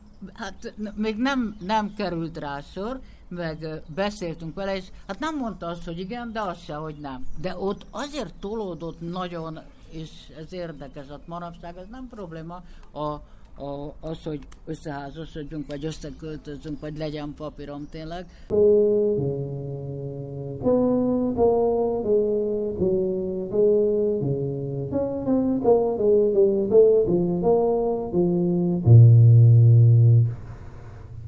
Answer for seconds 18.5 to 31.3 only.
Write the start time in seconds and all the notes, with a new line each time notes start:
18.50 G#3
19.17 C#3
20.63 B3
21.37 A#3
22.03 G#3
22.79 F#3
23.51 G#3
24.20 C#3
24.91 C#4
25.25 C4
25.64 A#3
25.98 G#3
26.33 G3
26.70 A3
27.07 F3
27.42 A#3
28.12 F3
28.84 A#2